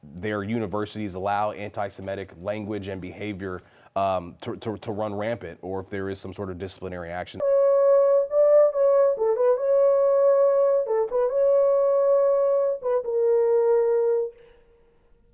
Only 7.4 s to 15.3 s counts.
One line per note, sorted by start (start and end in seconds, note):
7.40 8.26 C#5
8.29 8.72 D5
8.72 9.15 C#5
9.17 9.36 A4
9.36 9.57 B4
9.57 10.86 C#5
10.86 11.08 A4
11.10 11.29 B4
11.29 12.80 C#5
12.81 13.03 B4
13.04 14.33 A#4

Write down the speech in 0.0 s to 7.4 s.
their universities allow anti Semitic language and behavior um, to, to, to, run rampant or if there is some sort of disciplinary action